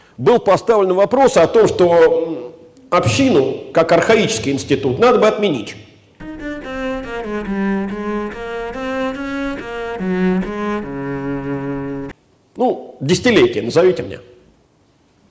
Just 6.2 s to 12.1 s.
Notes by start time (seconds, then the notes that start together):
6.20 D#4
6.39 D4
6.64 C4
7.04 A#3
7.24 G#3
7.46 G3
7.90 G#3
8.32 A#3
8.74 C4
9.15 C#4
9.59 A#3
9.99 F#3
10.44 G#3
10.82 C#3